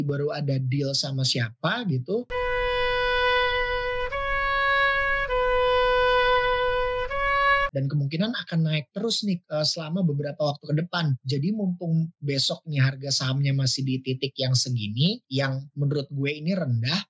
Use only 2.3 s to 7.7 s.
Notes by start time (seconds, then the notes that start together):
2.30 B4
4.11 C#5
5.28 B4
7.09 C#5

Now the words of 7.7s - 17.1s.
dan kemungkinan akan naik terus nih uh, selama beberapa waktu ke depan. Jadi mumpung besok nih harga sahamnya masih di titik yang segini yang menurut gue ini rendah,